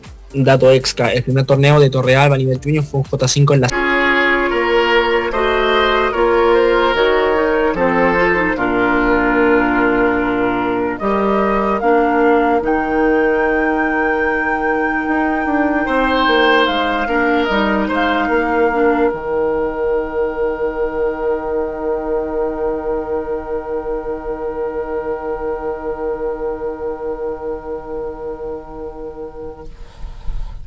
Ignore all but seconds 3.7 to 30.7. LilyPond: <<
  \new Staff \with { instrumentName = "flute" } { \time 4/4 \tempo 4 = 74 cis''2 dis''4 cis''8 c''8 | cis''4 c''4 ais'2~ | ais'4 dis''4 f''4 g''4~ | g''1 |
f''4 dis''8 f''4. g''4~ | g''1~ | g''1~ | g''1 | }
  \new Staff \with { instrumentName = "oboe" } { \time 4/4 gis'4 ais'4 c''4 ais'4~ | ais'4 a'4 f'2~ | f'4 ais'2.~ | ais'2. c''4~ |
c''8 ais'4 c''8 ais'2~ | ais'1~ | ais'1~ | ais'1 | }
  \new Staff \with { instrumentName = "clarinet" } { \time 4/4 f'2 fis'4 f'4 | fis'8 dis'8 c'8 f'16 dis'16 d'2~ | d'4 g'4 d'4 dis'4~ | dis'1~ |
dis'8 d'8 dis'4. d'8 dis'4~ | dis'1~ | dis'1~ | dis'1 | }
  \new Staff \with { instrumentName = "bassoon" } { \time 4/4 cis'4 ais4 a4 ais4 | dis4 f4 ais,2~ | ais,4 g4 ais4 dis4~ | dis2 dis'8 d'8 c'8 ais8 |
gis8 ais8 g8 gis8 ais4 dis4~ | dis1~ | dis1~ | dis1 | }
>>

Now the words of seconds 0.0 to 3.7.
dato extra, el primer torneo de Torreal a nivel junior fue un J5 en La